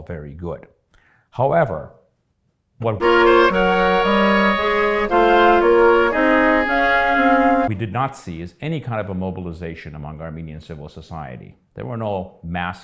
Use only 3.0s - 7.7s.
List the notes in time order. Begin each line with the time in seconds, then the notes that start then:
3.00 A#3 F4 A#4 C#5
3.25 C5
3.49 F#3 A#4 C#5 F#5
4.03 G3 D#5
4.56 G#3 G#4
5.09 A3 F4 C5 F5
5.61 A#3 A#4 C#5
6.11 C4 D#4 G#4 D#5
6.65 C#4 F5
7.16 C4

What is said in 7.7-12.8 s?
we did not see is any kind of a mobilization among Armenian civil society. There were no mass